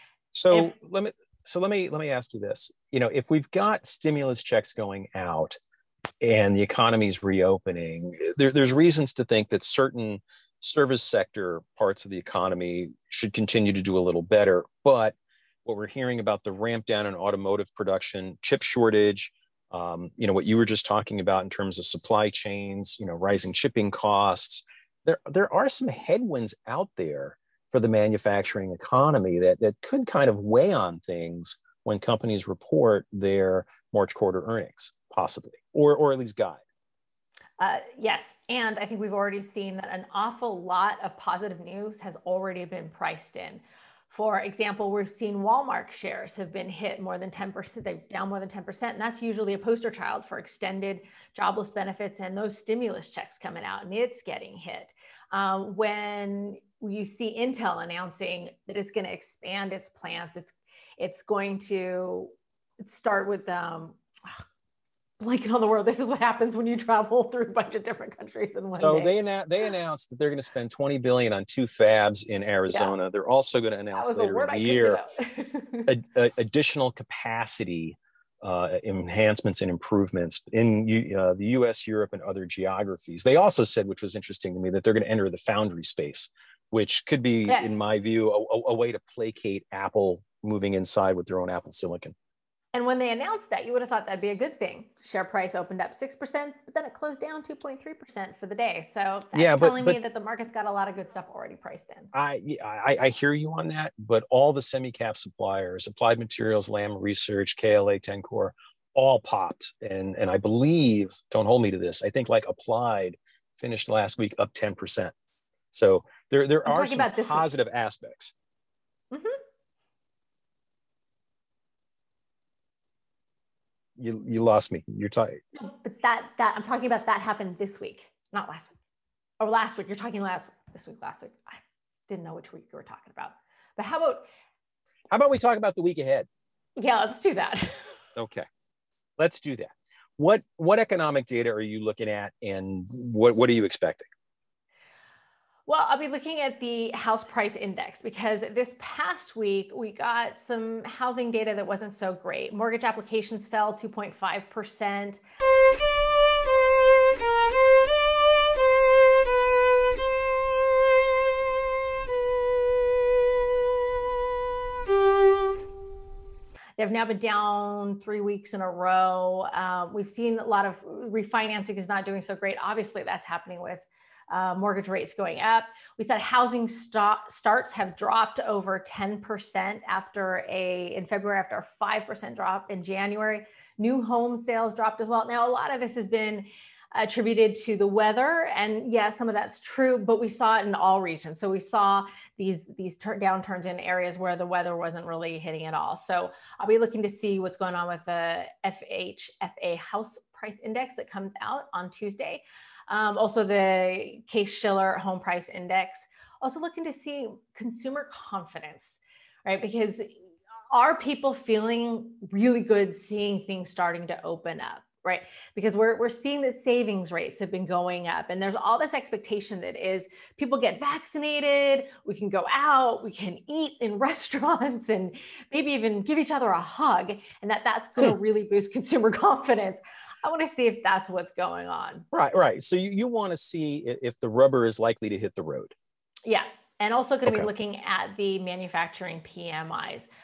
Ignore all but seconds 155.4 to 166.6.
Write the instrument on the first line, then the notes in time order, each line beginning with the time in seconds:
violin
155.40 C5
155.79 D5
156.45 C5
157.19 A#4
157.52 C5
157.86 D5
158.56 C5
159.25 B4
159.97 C5
162.06 B4
164.85 G4